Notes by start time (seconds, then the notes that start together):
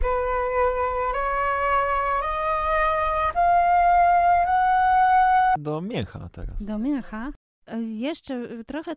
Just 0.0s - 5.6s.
0.02 B4
1.13 C#5
2.21 D#5
3.34 F5
4.45 F#5